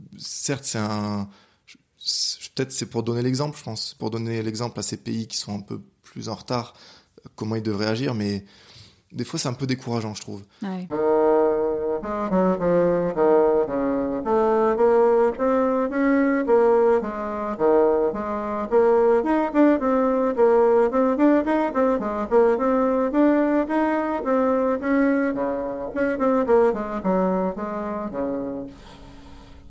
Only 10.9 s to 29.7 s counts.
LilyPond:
\new Staff \with { instrumentName = "bassoon" } { \time 4/4 \tempo 4 = 108 dis2 gis8 fis8 f4 | dis4 cis4 a4 ais4 | c'4 cis'4 ais4 gis4 | dis4 gis4 ais4 dis'8 d'8 |
c'4 ais4 c'8 d'8 dis'8 c'8 | gis8 ais8 c'4 d'4 dis'4 | c'4 cis'4 cis4 cis'8 c'8 | ais8 gis8 fis4 gis4 cis4 | }